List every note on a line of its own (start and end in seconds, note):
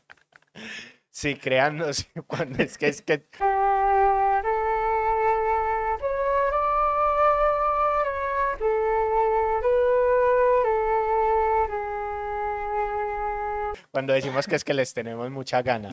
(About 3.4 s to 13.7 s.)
3.40 4.42 G4
4.43 5.98 A4
6.00 6.51 C#5
6.51 8.04 D5
8.04 8.55 C#5
8.60 9.62 A4
9.62 10.64 B4
10.64 11.67 A4
11.68 13.74 G#4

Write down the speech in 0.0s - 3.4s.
Sí, créanos, cuando es que es que